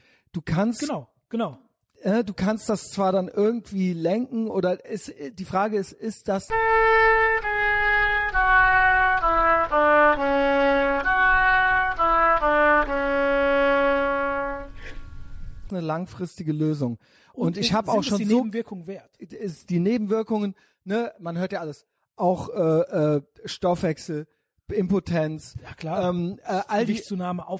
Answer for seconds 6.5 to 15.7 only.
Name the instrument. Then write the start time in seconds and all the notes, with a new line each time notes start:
oboe
6.50 A4
7.43 G#4
8.32 F#4
9.21 E4
9.70 D4
10.16 C#4
11.03 F#4
11.98 E4
12.40 D4
12.86 C#4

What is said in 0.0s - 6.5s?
Du kannst Genau, genau. äh, du kannst das zwar dann irgendwie lenken oder ist, die Frage ist, ist das